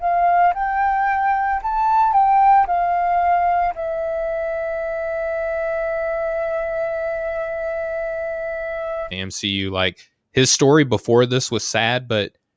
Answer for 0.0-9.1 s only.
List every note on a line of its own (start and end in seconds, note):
0.00 0.54 F5
0.54 1.61 G5
1.62 2.12 A5
2.12 2.66 G5
2.66 3.74 F5
3.75 9.10 E5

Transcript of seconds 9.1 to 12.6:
MCU. Like his story before this was sad, but